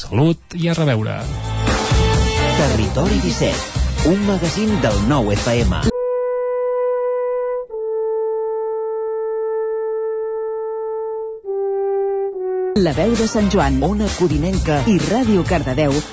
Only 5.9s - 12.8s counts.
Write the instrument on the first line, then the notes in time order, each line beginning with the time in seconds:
horn
5.90 B4
7.69 A4
11.43 G4
12.32 F#4